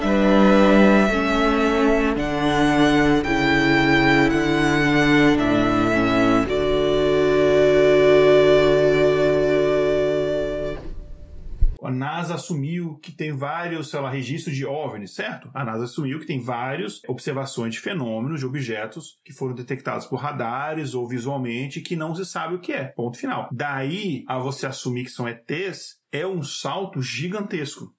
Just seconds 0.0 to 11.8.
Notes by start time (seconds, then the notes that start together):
0.00 G3 D4 B4 E5
1.09 A3 C#4 A4
2.15 D3 D4 F#5
3.23 C#3 E4 G5
4.29 D3 F#5
4.83 D4
5.37 A2 E5
5.93 C#4
6.46 D3 F#4 D5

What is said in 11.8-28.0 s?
A NASA assumiu que tem vários, sei lá, registros de OVNIs, certo? A NASA assumiu que tem várias observações de fenômenos, de objetos que foram detectados por radares ou visualmente que não se sabe o que é. Ponto final. Daí a você assumir que são ETs, é um salto gigantesco.